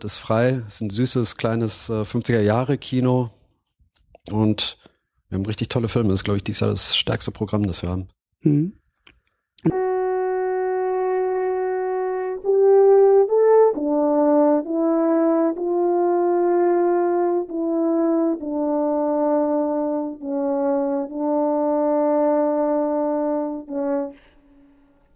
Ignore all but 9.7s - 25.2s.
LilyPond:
\new Staff \with { instrumentName = "horn" } { \time 4/4 \tempo 4 = 133 fis'1~ | fis'2 g'2 | a'4 d'2 e'4~ | e'4 f'2.~ |
f'4~ f'16 e'2 d'8.~ | d'2.~ d'16 cis'8.~ | cis'4~ cis'16 d'2~ d'8.~ | d'2. cis'4 | }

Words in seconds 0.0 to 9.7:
ist frei. Es ist ein süßes, kleines äh, 50er Jahre Kino. Und wir haben richtig tolle Filme. Das ist, glaube ich, dieses Jahr das stärkste Programm, das wir haben. Mhm. Und